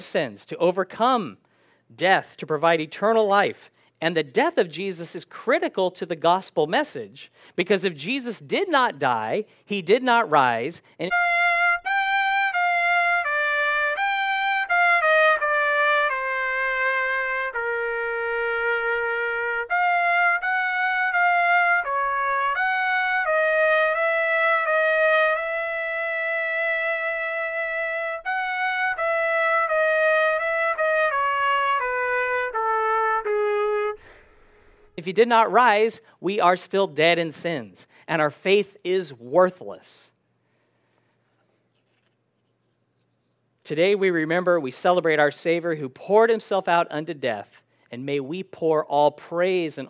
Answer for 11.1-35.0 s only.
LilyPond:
\new Staff \with { instrumentName = "trumpet" } { \time 4/4 \tempo 4 = 84 f''4 g''4 f''4 d''4 | g''4 f''8 dis''8 d''4 c''4~ | c''4 ais'2. | f''4 fis''4 f''4 cis''4 |
fis''4 dis''4 e''4 dis''4 | e''1 | fis''4 e''4 dis''4 e''8 dis''8 | cis''4 b'4 a'4 gis'4 | }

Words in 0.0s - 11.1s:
sins, to overcome death, to provide eternal life. And the death of Jesus is critical to the gospel message because if Jesus did not die, he did not rise. And